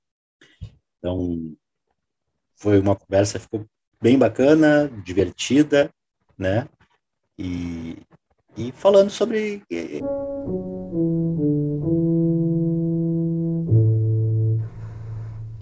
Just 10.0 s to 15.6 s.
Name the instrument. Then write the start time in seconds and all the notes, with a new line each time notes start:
tuba
10.00 C#4
10.46 F#3
10.91 E3
11.36 D3
11.83 E3
13.69 A2